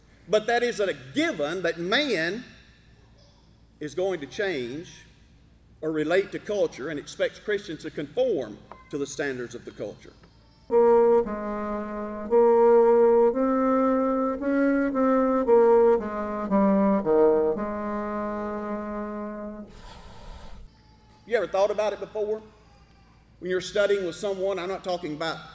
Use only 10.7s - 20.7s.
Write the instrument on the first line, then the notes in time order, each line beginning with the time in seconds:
bassoon
10.70 A#3
11.25 G#3
12.29 A#3
13.32 C4
14.39 C#4
14.92 C4
15.45 A#3
15.98 G#3
16.48 G3
17.03 D#3
17.55 G#3